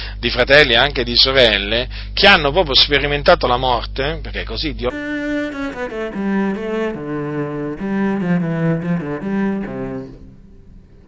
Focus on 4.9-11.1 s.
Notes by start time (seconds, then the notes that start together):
4.90 D4
5.52 C#4
5.73 B3
5.90 A3
6.14 G3
6.55 A3
6.94 D3
7.79 G3
8.21 F3
8.40 E3
8.82 F3
9.00 D3
9.21 G3
9.66 C3